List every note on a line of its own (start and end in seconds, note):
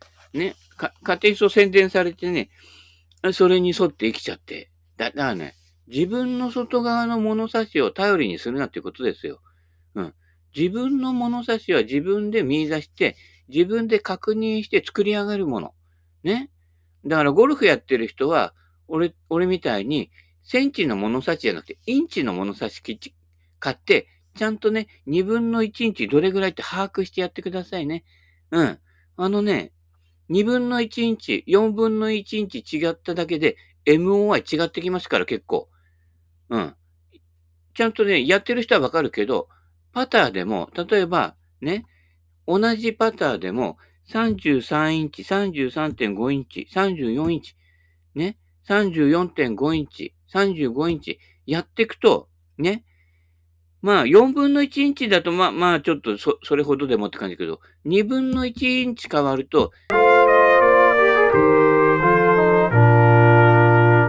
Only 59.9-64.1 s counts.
59.90 60.60 A3
59.90 60.97 F4
59.90 60.95 C5
59.90 60.26 F5
60.26 60.61 D#5
60.60 61.29 A#3
60.60 61.31 D5
60.95 61.15 G4
60.95 61.99 A#4
61.15 61.30 G#4
61.30 62.01 D#3
61.30 61.99 G4
61.30 62.70 C5
62.00 62.71 F3
62.00 62.36 F4
62.00 62.70 A4
62.36 62.71 D#4
62.70 64.08 A#2
62.70 64.08 D4
62.70 64.08 F4
62.70 64.08 A#4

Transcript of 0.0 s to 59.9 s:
ね？か、家庭そう宣伝されてね、それに沿って生きちゃって。だ、からね、自分の外側の物差しを頼りにするなっていうことですよ。うん。自分の物差しは自分で見出して、自分で確認して作り上げるもの。ね。だからゴルフやってる人は、俺、俺みたいに、センチの物差しじゃなくて、インチの物差し買って、ちゃんとね、二分の一インチどれぐらいって把握してやってくださいね。うん。あのね、二分の一インチ、四分の一インチ違っただけで、MOI 違ってきますから結構。うん。ちゃんとね、やってる人はわかるけど、パターでも、例えば、ね、同じパターでも、33インチ、33.5インチ、34インチ、ね、34.5インチ、35インチ、やっていくと、ね、まあ、4分の1インチだと、まあ、まあ、ちょっとそ、それほどでもって感じだけど、2分の1インチ変わると、